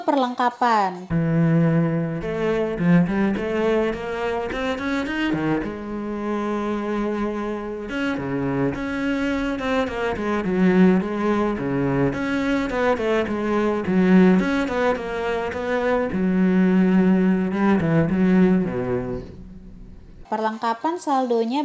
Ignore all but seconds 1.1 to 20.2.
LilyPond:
\new Staff \with { instrumentName = "cello" } { \time 4/4 \tempo 4 = 106 e2 a4 f8 g8 | a4 ais4 c'8 cis'8 dis'8 dis8 | gis1 | cis'8 cis4 cis'4. c'8 ais8 |
gis8 fis4 gis4 cis4 cis'8~ | cis'8 b8 a8 gis4 fis4 cis'8 | b8 ais4 b4 fis4.~ | fis4 g8 e8 fis4 b,4 | }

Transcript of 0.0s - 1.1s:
perlengkapan.